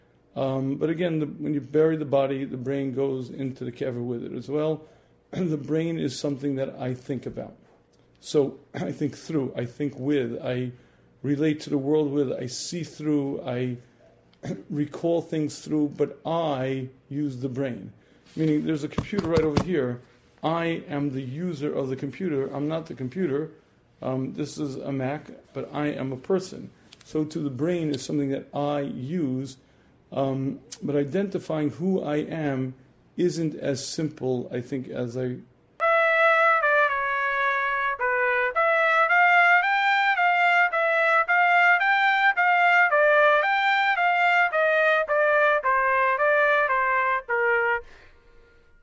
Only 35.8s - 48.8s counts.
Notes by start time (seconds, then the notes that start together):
35.80 E5
36.62 D5
36.89 C#5
37.99 B4
38.55 E5
39.09 F5
39.62 G5
40.16 F5
40.71 E5
41.27 F5
41.79 G5
42.36 F5
42.90 D5
43.42 G5
43.96 F5
44.51 D#5
45.08 D5
45.63 C5
46.18 D5
46.68 C5
47.28 A#4